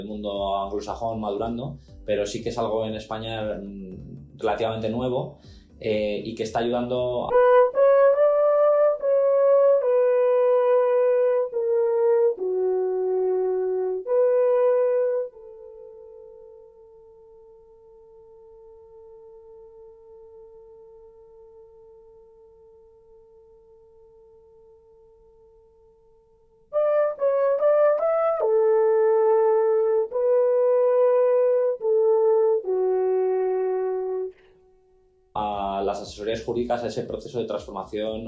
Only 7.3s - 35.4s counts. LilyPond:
\new Staff \with { instrumentName = "horn" } { \time 4/4 \tempo 4 = 71 b'8 cis''8 d''4 cis''4 b'4~ | b'4 ais'4 fis'2 | b'4. a'2~ a'8~ | a'1~ |
a'1~ | a'2. d''8 cis''8 | d''8 e''8 a'2 b'4~ | b'4 a'4 fis'2 | }